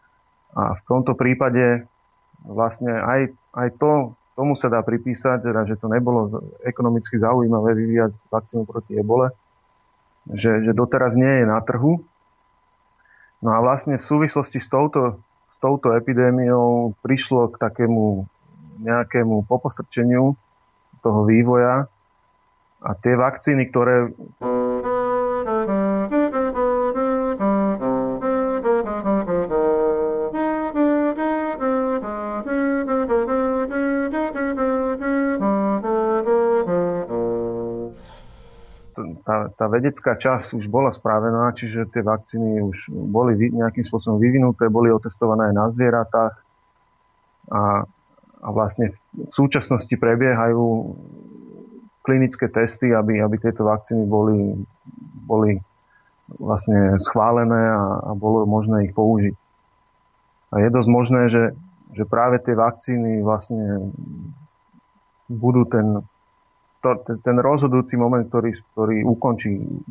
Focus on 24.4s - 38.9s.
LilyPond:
\new Staff \with { instrumentName = "bassoon" } { \time 4/4 \tempo 4 = 142 b,4 b4. a8 g4 | d'8 c'8 b4 c'4 g4 | c4 c'4 ais8 gis8 g8 f8 | dis2 dis'4 d'4 |
dis'4 c'4 gis4 cis'4 | c'8 ais8 c'4 cis'4 dis'8 cis'8 | c'4 cis'4 g4 a4 | ais4 f4 ais,2 | }